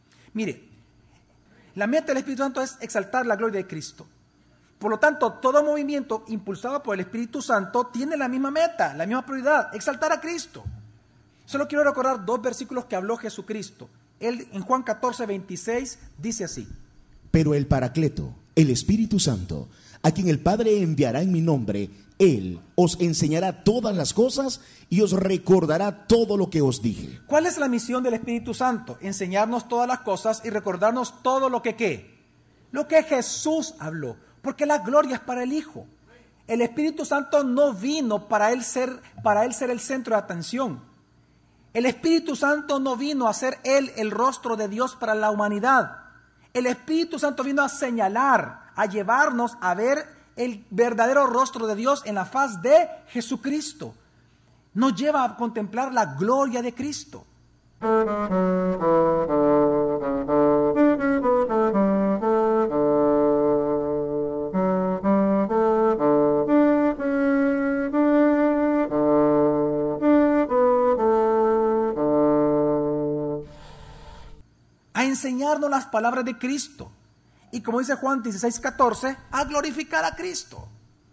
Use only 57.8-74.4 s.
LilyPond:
\new Staff \with { instrumentName = "bassoon" } { \time 4/4 \tempo 4 = 123 a8 gis8 fis4 e4 d4~ | d8 cis8 d4 d'8 cis'8 b8 a8 | g4 a4 d2~ | d4.~ d16 fis4 g4 a16~ |
a8. d4 d'4 cis'4~ cis'16~ | cis'8. d'2 d4~ d16~ | d4 d'4 b4 a4~ | a4 d2. | }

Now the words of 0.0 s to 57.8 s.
Mire, la meta del Espíritu Santo es exaltar la gloria de Cristo. Por lo tanto, todo movimiento impulsado por el Espíritu Santo tiene la misma meta, la misma prioridad, exaltar a Cristo. Solo quiero recordar dos versículos que habló Jesucristo. Él en Juan 14, 26 dice así. Pero el Paracleto, el Espíritu Santo, a quien el Padre enviará en mi nombre, Él os enseñará todas las cosas y os recordará todo lo que os dije. ¿Cuál es la misión del Espíritu Santo? Enseñarnos todas las cosas y recordarnos todo lo que qué. Lo que Jesús habló, porque la gloria es para el Hijo. El Espíritu Santo no vino para él ser para él ser el centro de atención. El Espíritu Santo no vino a ser él el rostro de Dios para la humanidad. El Espíritu Santo vino a señalar, a llevarnos a ver el verdadero rostro de Dios en la faz de Jesucristo. Nos lleva a contemplar la gloria de Cristo,